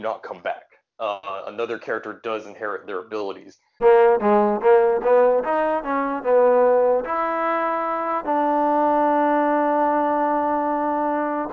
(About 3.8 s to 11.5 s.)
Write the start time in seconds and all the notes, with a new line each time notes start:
3.80 A#3
4.20 G#3
4.60 A#3
5.03 B3
5.43 D#4
5.83 C#4
6.23 B3
7.04 E4
8.24 D4